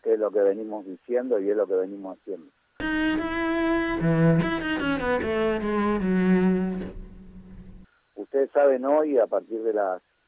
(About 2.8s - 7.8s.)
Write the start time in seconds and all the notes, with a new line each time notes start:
2.80 D#4
3.18 E4
4.00 E3
4.42 E4
4.61 D#4
4.80 C#4
5.00 B3
5.22 A3
5.60 G#3
6.00 F#3